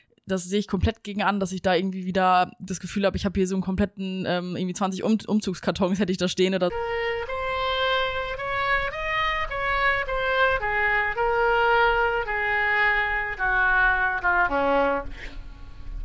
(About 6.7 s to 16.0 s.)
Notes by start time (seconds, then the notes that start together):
6.70 A#4
7.28 C5
8.37 C#5
8.91 D#5
9.50 C#5
10.07 C5
10.60 G#4
11.16 A#4
12.26 G#4
13.38 F#4
14.22 F4
14.48 C#4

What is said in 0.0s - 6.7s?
das sehe ich komplett gegen an, dass ich da irgendwie wieder das Gefühl habe, ich habe hier so einen kompletten, ähm, irgendwie 20 um Umzugskartons hätte ich da stehen oder